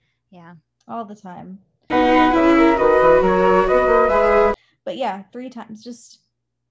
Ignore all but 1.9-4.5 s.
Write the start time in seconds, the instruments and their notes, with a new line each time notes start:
1.90 bassoon B2, viola D#4, flute B4 F#5
2.31 bassoon C#3, viola E4, flute E5
2.57 flute A#4
2.76 bassoon D#3, viola F#4, flute B4 D#5
3.01 bassoon E3
3.21 bassoon F#3, flute A#4 C#5
3.67 bassoon B3, flute B4 D#5
3.86 bassoon A#3
4.08 bassoon G#3, viola G#4, flute E5